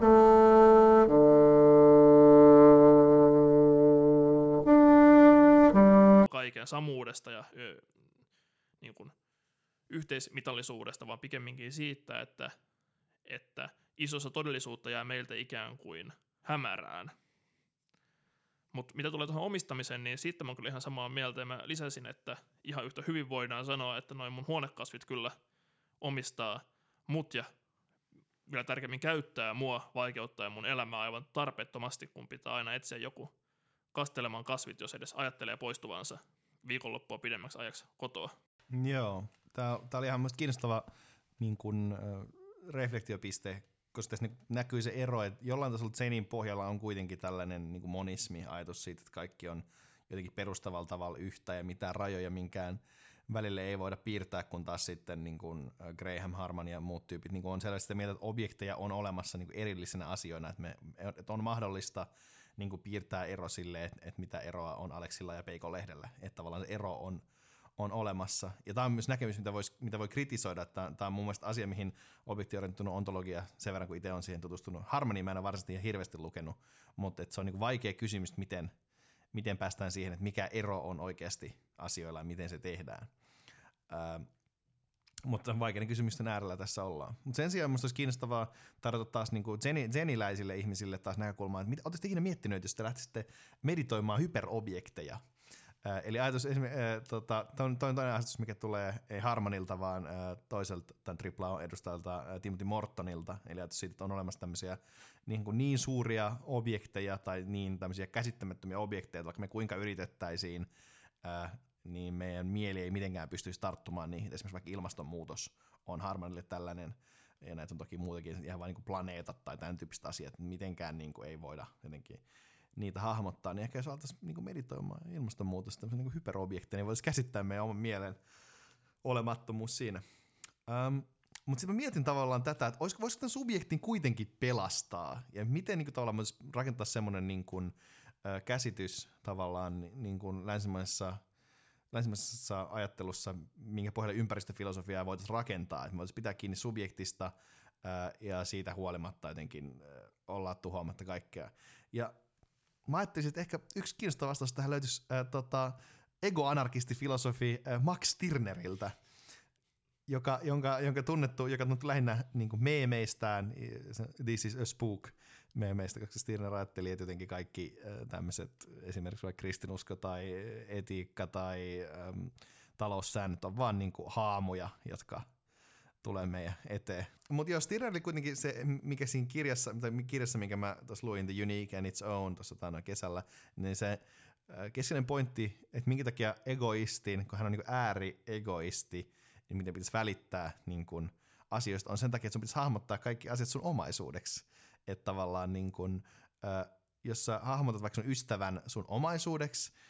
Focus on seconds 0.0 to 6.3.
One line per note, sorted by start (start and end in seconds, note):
0.00 1.07 A3
1.07 4.62 D3
4.65 5.73 D4
5.73 6.26 G3